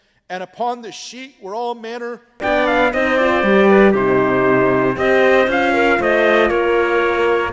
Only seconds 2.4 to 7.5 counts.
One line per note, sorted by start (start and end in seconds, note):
2.40 2.93 B3
2.40 2.92 D4
2.40 2.91 D5
2.40 2.66 G5
2.66 2.92 F5
2.92 3.42 C4
2.92 3.19 D#4
2.92 3.69 C5
2.92 3.17 D#5
3.17 3.43 F4
3.17 3.94 D5
3.42 3.94 G3
3.42 3.94 G4
3.69 3.91 B4
3.91 4.96 C3
3.91 4.95 D#4
3.91 4.93 G4
3.91 4.98 C5
4.95 5.47 C4
4.95 5.46 G4
4.95 5.73 C5
4.95 5.49 D#5
5.47 5.98 C#4
5.47 7.53 F4
5.47 6.02 F5
5.73 5.99 A#4
5.99 6.50 A3
5.99 6.49 C5
5.99 6.50 D#5
6.49 7.53 A#3
6.49 7.52 A#4
6.49 7.52 C#5